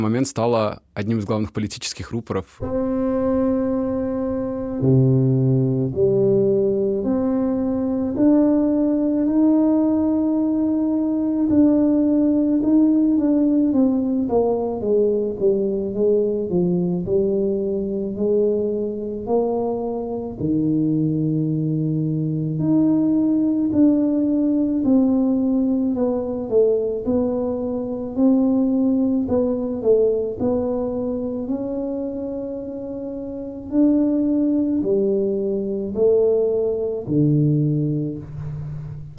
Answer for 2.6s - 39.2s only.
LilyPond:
\new Staff \with { instrumentName = "tuba" } { \time 4/4 \tempo 4 = 54 c'2 c4 g4 | c'4 d'4 dis'2 | d'4 dis'8 d'8 c'8 ais8 gis8 g8 | gis8 f8 g4 gis4 ais4 |
dis2 dis'4 d'4 | c'4 b8 a8 b4 c'4 | b8 a8 b4 cis'2 | d'4 g4 a4 d4 | }